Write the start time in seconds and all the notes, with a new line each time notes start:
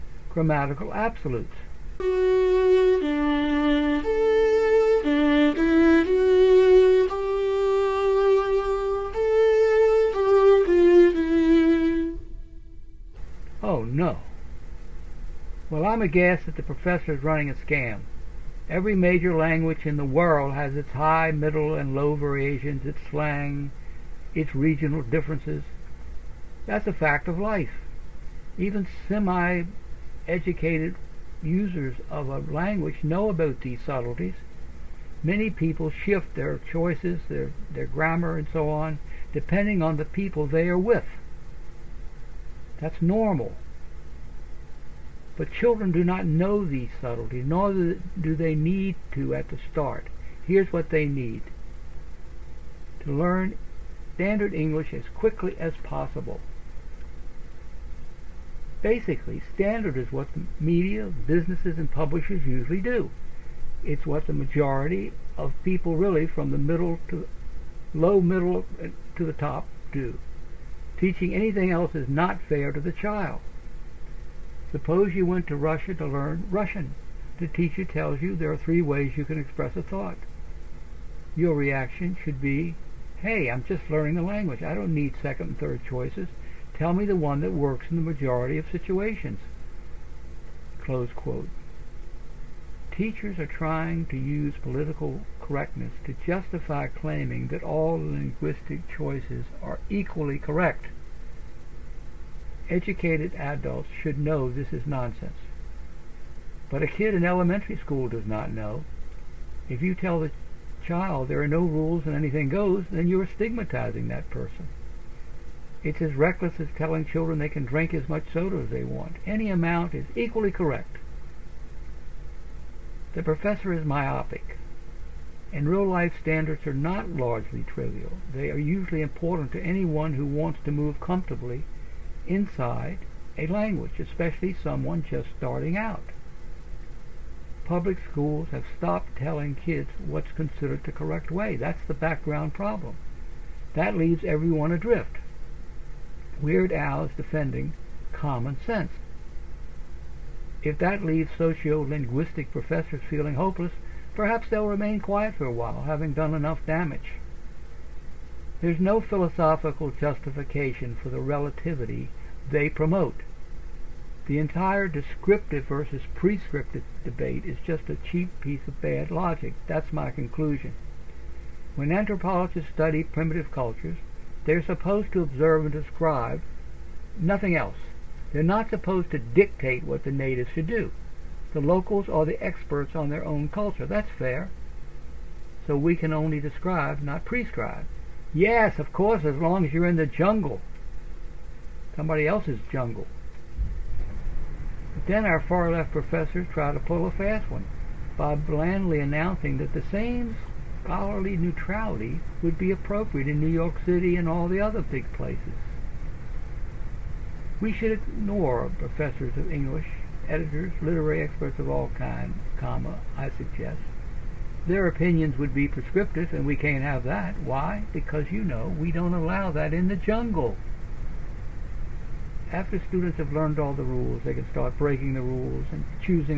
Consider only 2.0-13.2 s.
2.00 F#4
3.01 D4
4.03 A4
5.03 D4
5.56 E4
6.05 F#4
7.08 G4
9.13 A4
10.13 G4
10.66 F4
11.14 E4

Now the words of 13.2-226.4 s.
Oh no. Well, I'm aghast that the professor is running a scam. Every major language in the world has its high, middle, and low variations, its slang, its regional differences. That's a fact of life. Even semi-educated users of a language know about these subtleties. Many people shift their choices, their, their grammar, and so on, depending on the people they are with. That's normal. But children do not know these subtleties, nor do they need to at the start. Here's what they need. To learn standard English as quickly as possible. Basically, standard is what the media, businesses, and publishers usually do. It's what the majority of people really from the middle to low middle uh, to the top do. Teaching anything else is not fair to the child. Suppose you went to Russia to learn Russian. The teacher tells you there are three ways you can express a thought. Your reaction should be, hey, I'm just learning the language. I don't need second and third choices. Tell me the one that works in the majority of situations. Close quote. Teachers are trying to use political correctness to justify claiming that all linguistic choices are equally correct. Educated adults should know this is nonsense. But a kid in elementary school does not know. If you tell the child there are no rules and anything goes, then you are stigmatizing that person. It's as reckless as telling children they can drink as much soda as they want. Any amount is equally correct. The professor is myopic. And real-life standards are not largely trivial. They are usually important to anyone who wants to move comfortably inside a language, especially someone just starting out. Public schools have stopped telling kids what's considered the correct way. That's the background problem. That leaves everyone adrift. Weird Al is defending common sense. If that leaves socio-linguistic professors feeling hopeless, perhaps they'll remain quiet for a while, having done enough damage. There's no philosophical justification for the relativity they promote. The entire descriptive versus prescriptive debate is just a cheap piece of bad logic. That's my conclusion. When anthropologists study primitive cultures, they're supposed to observe and describe nothing else. They're not supposed to dictate what the natives should do. The locals are the experts on their own culture. That's fair. So we can only describe, not prescribe. Yes, of course, as long as you're in the jungle. Somebody else's jungle. Then our far left professors try to pull a fast one by blandly announcing that the same scholarly neutrality would be appropriate in New York City and all the other big places. We should ignore professors of English editors, literary experts of all kinds, comma, I suggest. Their opinions would be prescriptive, and we can't have that. Why? Because, you know, we don't allow that in the jungle. After students have learned all the rules, they can start breaking the rules and choosing